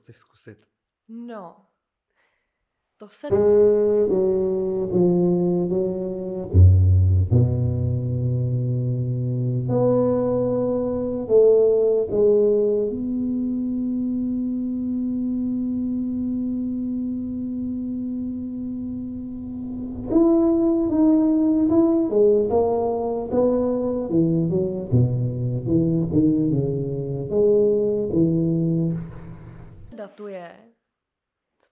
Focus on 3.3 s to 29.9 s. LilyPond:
\new Staff \with { instrumentName = "tuba" } { \time 4/4 \tempo 4 = 75 gis4 fis4 f4 fis4 | fis,4 b,2. | b2 a4 gis4 | b1~ |
b1~ | b4 e'4 dis'4 e'8 gis8 | ais4 b4 e8 fis8 b,4 | e8 dis8 cis4 gis4 e4 | }